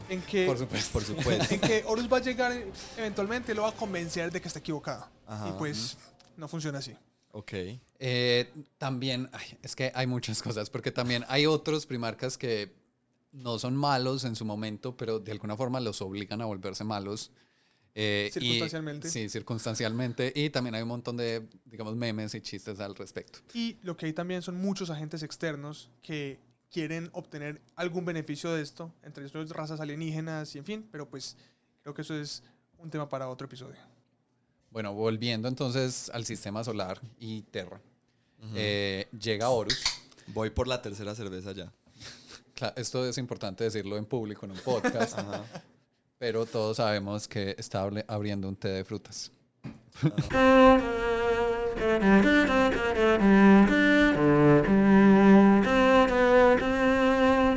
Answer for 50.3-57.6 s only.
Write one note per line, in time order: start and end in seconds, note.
50.33 50.79 C4
50.79 51.76 A#3
51.79 52.01 A3
52.01 52.23 G3
52.23 52.47 D4
52.47 52.71 C4
52.74 52.95 A#3
52.95 53.19 A3
53.19 53.68 G3
53.68 54.15 D4
54.15 54.63 D3
54.66 55.63 G3
55.64 56.08 C4
56.08 56.57 B3
56.60 57.56 C4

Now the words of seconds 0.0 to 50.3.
en que Por supuesto. Por supuesto. en que Horus va a llegar eventualmente lo va a convencer de que está equivocado. Ajá. Y pues no funciona así. ok. Eh, también, ay, es que hay muchas cosas, porque también hay otros primarcas que no son malos en su momento, pero de alguna forma los obligan a volverse malos. Eh, y- Circunstancialmente. sí, circunstancialmente. Y también hay un montón de, digamos, memes y chistes al respecto. Y lo que hay también son muchos agentes externos que quieren obtener algún beneficio de esto, entre ellos razas alienígenas y en fin, pero pues creo que eso es un tema para otro episodio. Bueno, volviendo entonces al sistema solar y Terra. Eh, llega Horus. Voy por la tercera cerveza ya. Esto es importante decirlo en público, en un podcast. Pero todos sabemos que está abri- abriendo un té de frutas.